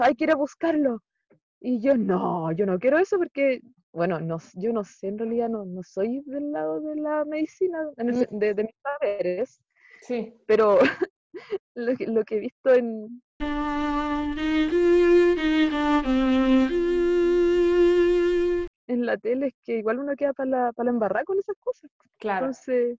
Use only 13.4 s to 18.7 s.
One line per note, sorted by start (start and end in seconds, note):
13.40 14.37 D4
14.37 14.69 D#4
14.70 15.36 F4
15.37 15.70 D#4
15.71 16.03 D4
16.03 16.69 C4
16.69 18.67 F4